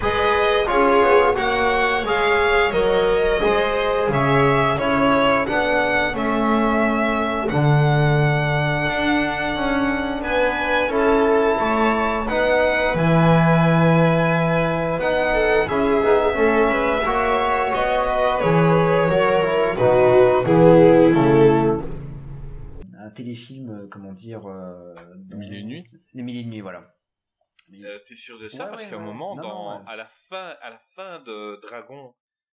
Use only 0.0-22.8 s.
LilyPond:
<<
  \new Staff \with { instrumentName = "violin" } { \time 4/4 \tempo 4 = 88 dis''4 cis''4 fis''4 f''4 | dis''2 e''4 cis''4 | fis''4 e''2 fis''4~ | fis''2. gis''4 |
a''2 fis''4 gis''4~ | gis''2 fis''4 e''4~ | e''2 dis''4 cis''4~ | cis''4 b'4 gis'4 a'4 | }
  \new Staff \with { instrumentName = "viola" } { \time 4/4 b'4 gis'4 cis''2~ | cis''4 c''4 cis''4 a'4~ | a'1~ | a'2. b'4 |
a'4 cis''4 b'2~ | b'2~ b'8 a'8 gis'4 | a'8 b'8 cis''4. b'4. | ais'4 fis'4 e'2 | }
  \new Staff \with { instrumentName = "trombone" } { \time 4/4 gis'4 f'4 fis'4 gis'4 | ais'4 gis'2 e'4 | d'4 cis'2 d'4~ | d'1 |
e'2 dis'4 e'4~ | e'2 dis'4 e'8 dis'8 | cis'4 fis'2 gis'4 | fis'8 e'8 dis'4 b4 a4 | }
  \new Staff \with { instrumentName = "double bass" } { \time 4/4 gis4 cis'8 b8 ais4 gis4 | fis4 gis4 cis4 cis'4 | b4 a2 d4~ | d4 d'4 cis'4 b4 |
cis'4 a4 b4 e4~ | e2 b4 cis'8 b8 | a8 gis8 ais4 b4 e4 | fis4 b,4 e4 cis4 | }
>>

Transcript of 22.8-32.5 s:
un téléfilm, comment dire, euh, dans- Mille et nuits Les Mille et nuits, voilà. Euh, T'es sûr de ça? Ouais, Parce ouais, qu'à un moment, Non, dans, non, ouais. à la fin, à la fin de Dragon,